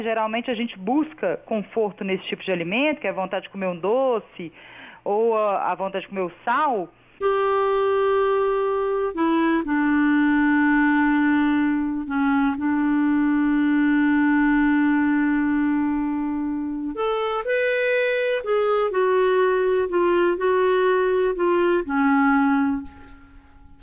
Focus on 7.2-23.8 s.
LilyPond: \new Staff \with { instrumentName = "clarinet" } { \time 4/4 \tempo 4 = 123 g'1 | e'4 d'2.~ | d'2 cis'4 d'4~ | d'1~ |
d'1 | a'4 b'2 gis'4 | fis'2 f'4 fis'4~ | fis'4 f'4 cis'2 | }